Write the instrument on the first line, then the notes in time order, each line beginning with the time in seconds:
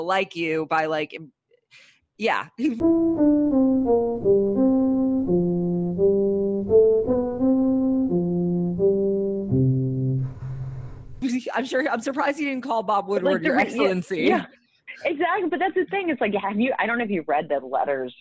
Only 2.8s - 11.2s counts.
tuba
2.80 E4
3.17 D4
3.50 C4
3.85 A#3
4.23 G3
4.55 C4
5.26 F3
5.96 G3
6.68 A3
7.07 B3
7.39 C4
8.09 F3
8.78 G3
9.50 C3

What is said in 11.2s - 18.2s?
I'm sure I'm surprised he didn't call Bob Woodward the your excellency. Yeah. exactly, but that's the thing. It's like, have you? I don't know if you read the letters